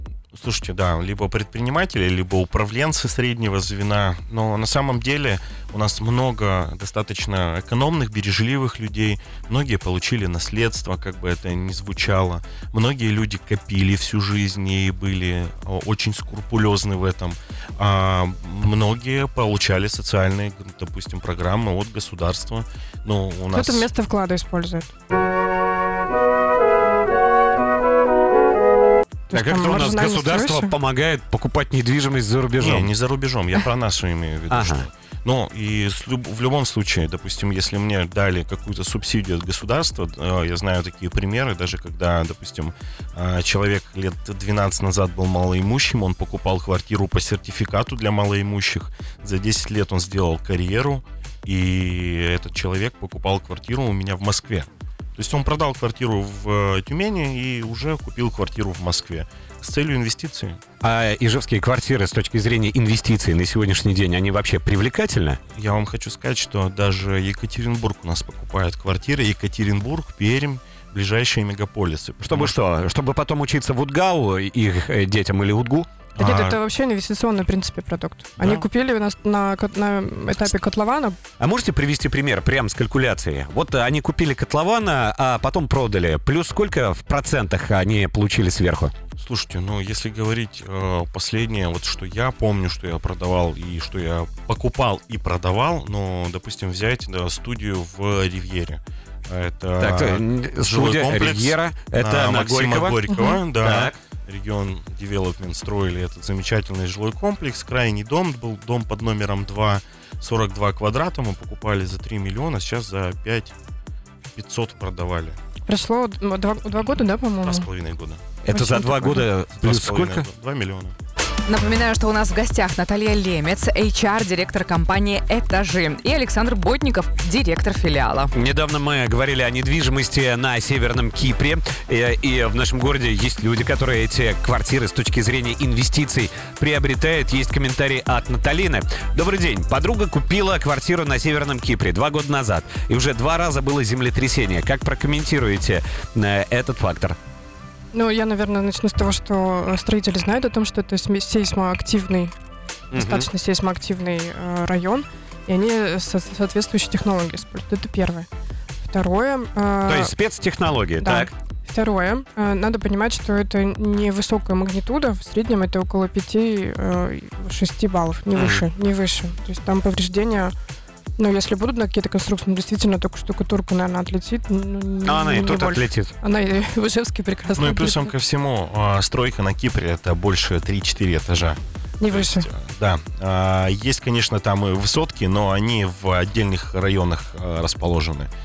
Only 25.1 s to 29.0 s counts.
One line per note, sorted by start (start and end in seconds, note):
25.10 26.08 F#3
25.10 26.58 F#4
25.10 26.06 A#4
25.10 26.08 C#5
26.08 26.57 B3
26.08 27.06 B4
26.08 26.58 D#5
26.57 26.80 A#3
26.57 27.05 G#4
26.57 27.07 E5
26.80 27.05 G#3
27.05 27.56 A#3
27.05 27.79 F#4
27.05 27.57 C#5
27.05 27.56 F#5
27.56 28.30 B3
27.56 28.05 B4
27.56 27.81 D#5
27.82 28.06 E4
27.82 28.05 C#5
28.05 28.31 D#4
28.05 28.54 F#4
28.05 28.52 B4
28.30 28.53 A3
28.30 28.56 C#4
28.52 29.02 G#3
28.52 29.03 B3
28.52 29.03 G#4
28.52 28.77 D#5
28.79 29.03 E5